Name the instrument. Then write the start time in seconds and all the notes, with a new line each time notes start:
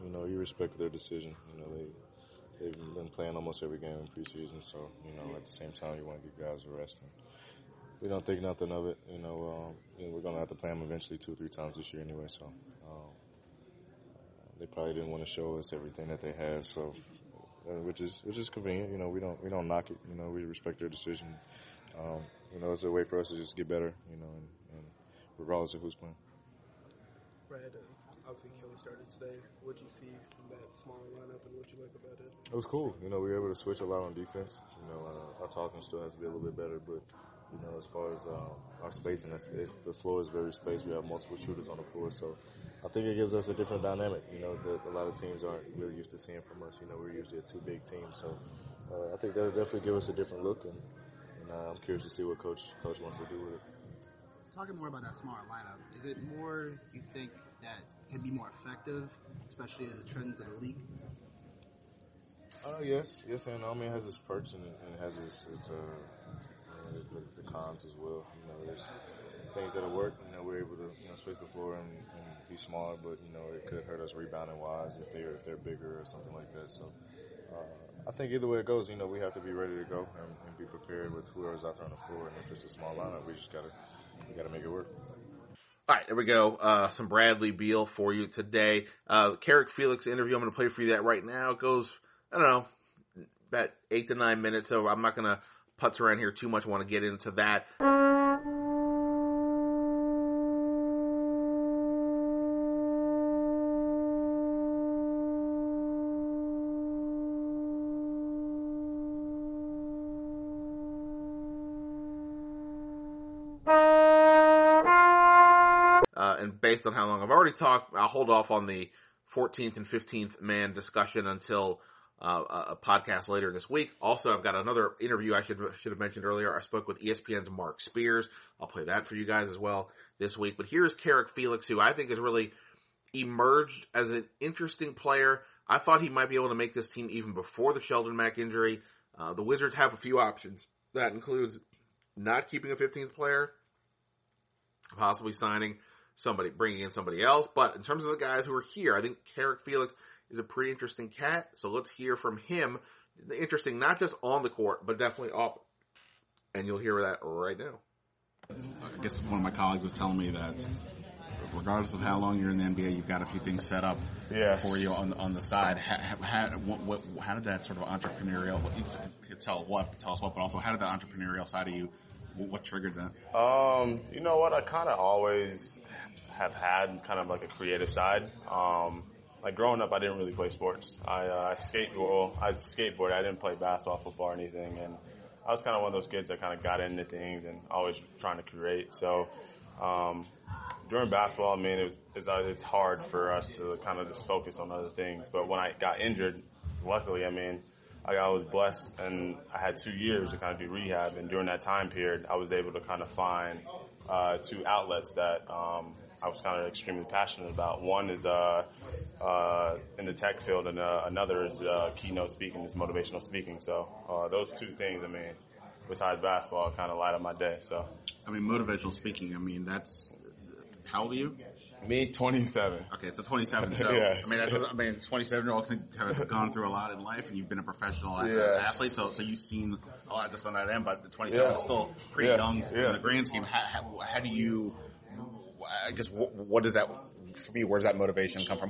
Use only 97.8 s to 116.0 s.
trombone
97.80 C#4
98.38 D4
113.67 D#4
114.85 F4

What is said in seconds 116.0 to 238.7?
Uh, and based on how long I've already talked, I'll hold off on the 14th and 15th man discussion until uh, a podcast later this week. Also, I've got another interview I should should have mentioned earlier. I spoke with ESPN's Marc Spears. I'll play that for you guys as well this week. But here's Carrick Felix, who I think has really emerged as an interesting player. I thought he might be able to make this team even before the Shelvin Mack injury. Uh, the Wizards have a few options. That includes not keeping a 15th player, possibly signing somebody, bringing in somebody else. But in terms of the guys who are here, I think Carrick Felix is a pretty interesting cat. So let's hear from him. Interesting, not just on the court, but definitely off. And you'll hear that right now. I guess one of my colleagues was telling me that regardless of how long you're in the NBA, you've got a few things set up Yes. for you on the, on the side. How, how, what, what, how did that sort of entrepreneurial, you could tell what, tell us what, but also how did that entrepreneurial side of you, what triggered that? Um, you know what? I kind of always have had kind of like a creative side. Um, like growing up, I didn't really play sports. I, uh, I skateboard. Well, I skateboarded. I didn't play basketball, football, or anything. And I was kind of one of those kids that kind of got into things and always trying to create. So, um, during basketball, I mean, it was, it's, uh, it's hard for us to kind of just focus on other things. But when I got injured, luckily, I mean, I, I was blessed and I had two years to kind of do rehab. And during that time period, I was able to kind of find, uh, two outlets that, um, I was kind of extremely passionate about. One is, uh, uh, in the tech field and, uh, another is, uh, keynote speaking, is motivational speaking. So, uh, those two things, I mean, besides basketball, kind of light up my day. So, I mean, motivational speaking, I mean, that's, how old are you? me, 27. Okay, so 27. So, Yes. I mean, that doesn't- I mean, 27 year old can kind of gone through a lot in life and you've been a professional Yes. athlete. So, so you've seen a lot just on that end, but the 27 Yeah. is still pretty Yeah. young Yeah. in the grand scheme. How, how, how do you, I guess, what, what does that, for me, where does that motivation come from?